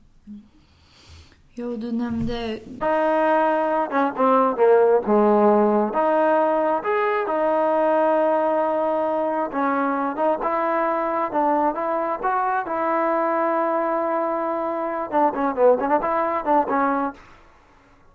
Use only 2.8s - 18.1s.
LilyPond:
\new Staff \with { instrumentName = "trombone" } { \time 4/4 \tempo 4 = 134 dis'2~ dis'8 cis'8 c'4 | ais4 gis2 dis'4~ | dis'4 gis'4 dis'2~ | dis'2. cis'4~ |
cis'8 dis'8 e'2 d'4 | e'4 fis'4 e'2~ | e'2.~ e'8 d'8 | cis'8 b8 cis'16 d'16 e'4 d'8 cis'4 | }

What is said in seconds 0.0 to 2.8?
Mm. Jo, du nämnde